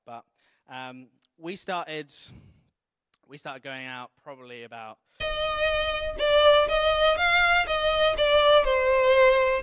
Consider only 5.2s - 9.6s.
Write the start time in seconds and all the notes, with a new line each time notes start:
5.20 D#5
6.18 D5
6.68 D#5
7.17 F5
7.66 D#5
8.17 D5
8.64 C5